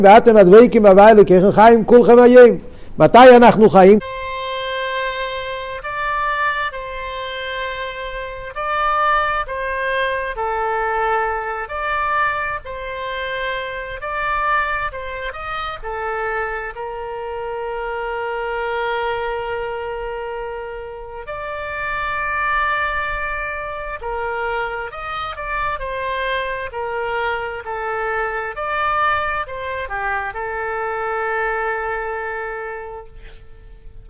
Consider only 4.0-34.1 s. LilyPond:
\new Staff \with { instrumentName = "oboe" } { \time 4/4 \tempo 4 = 66 c''2 d''4 c''4~ | c''4 d''4 c''4 a'4~ | a'8 d''4 c''4. d''4 | c''8 dis''8 a'4 ais'2~ |
ais'2. d''4~ | d''2 ais'4 dis''8 d''8 | c''4 ais'4 a'4 d''4 | c''8 g'8 a'2. | }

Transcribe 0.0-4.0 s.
ואתם הדבקים הווי אלוקיכם חיים כולכם היום. מתי אנחנו חיים?